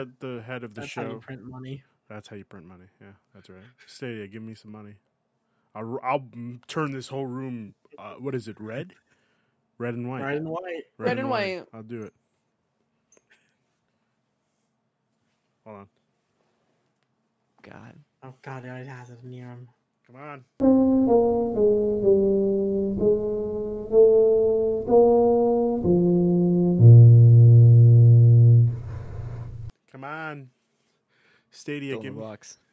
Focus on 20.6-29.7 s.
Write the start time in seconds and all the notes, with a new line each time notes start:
20.60 C4
21.07 A#3
21.54 G#3
22.02 G3
22.99 G#3
23.90 A3
24.87 A#3
25.83 F3
26.79 A#2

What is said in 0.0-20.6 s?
at the head of the That's how you show. print money. That's how you print money. Yeah, that's right. Stadia, give me some money. I'll, I'll turn this whole room. Uh, what is it? Red, red and white. Red and white. Red and white. I'll do it. Hold on. God, Oh god, he always has it near him. Come on.